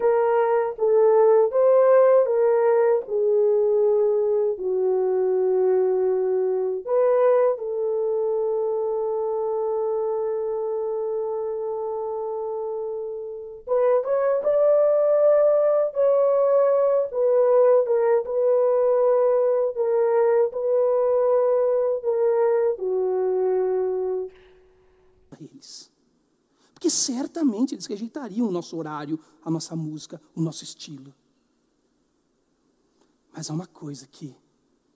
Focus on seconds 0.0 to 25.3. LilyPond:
\new Staff \with { instrumentName = "horn" } { \time 4/4 \tempo 4 = 79 ais'4 a'4 c''4 ais'4 | gis'2 fis'2~ | fis'4 b'4 a'2~ | a'1~ |
a'2 b'8 cis''8 d''4~ | d''4 cis''4. b'4 ais'8 | b'2 ais'4 b'4~ | b'4 ais'4 fis'2 | }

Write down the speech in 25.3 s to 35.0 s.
a eles. Porque certamente eles rejeitariam o nosso horário, a nossa música, o nosso estilo. Mas há uma coisa que